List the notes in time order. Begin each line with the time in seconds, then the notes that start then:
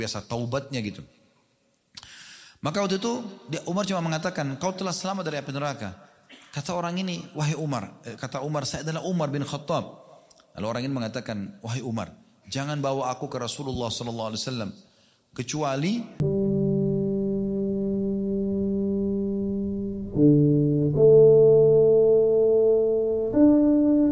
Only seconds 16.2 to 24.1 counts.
16.20 G3
20.14 D3
20.95 A3
23.32 D4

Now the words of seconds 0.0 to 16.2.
biasa taubatnya gitu. Maka waktu itu Umar cuma mengatakan kau telah selamat dari api neraka. Kata orang ini, wahai Umar, eh, kata Umar, saya adalah Umar bin Khattab. Lalu orang ini mengatakan, wahai Umar, Jangan bawa aku ke Rasulullah sallallahu alaihi wasallam kecuali